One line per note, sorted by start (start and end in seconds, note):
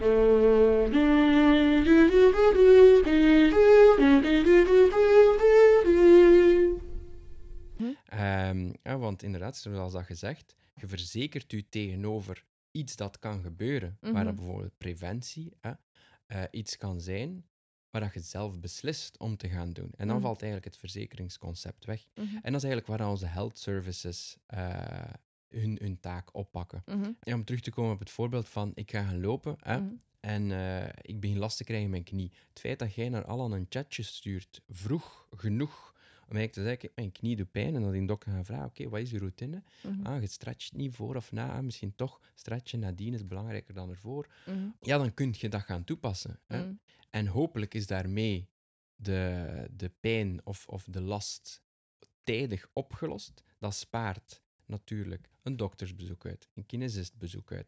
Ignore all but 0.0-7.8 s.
0.00 0.92 A3
0.92 1.86 D4
1.86 2.09 E4
2.09 2.32 F#4
2.33 2.54 G#4
2.54 3.01 F#4
3.05 3.52 D#4
3.52 3.98 G#4
3.98 4.21 C#4
4.23 4.44 D#4
4.44 4.66 F4
4.66 4.89 F#4
4.91 5.38 G#4
5.38 5.84 A4
5.84 6.78 F4